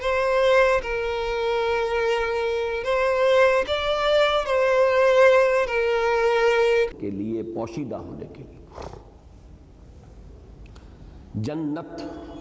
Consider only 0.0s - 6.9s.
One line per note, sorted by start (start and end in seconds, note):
0.00 0.81 C5
0.82 2.83 A#4
2.83 3.64 C5
3.67 4.45 D5
4.45 5.66 C5
5.66 6.88 A#4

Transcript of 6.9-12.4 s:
کے لیے، پوشیدہ ہونے کے لیے۔ جنت،